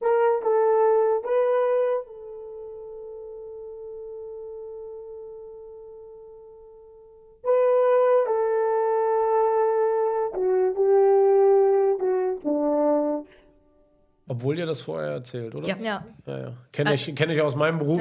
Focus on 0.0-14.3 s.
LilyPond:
\new Staff \with { instrumentName = "horn" } { \time 4/4 \tempo 4 = 145 ais'4 a'2 b'4~ | b'4 a'2.~ | a'1~ | a'1~ |
a'2 b'2 | a'1~ | a'4 fis'4 g'2~ | g'4 fis'4 d'2 | }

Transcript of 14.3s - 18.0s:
Obwohl ihr das vorher erzählt, oder? Ja. Ja, Ja, ja. Kenne ich, kenn ich aus meinem Beruf.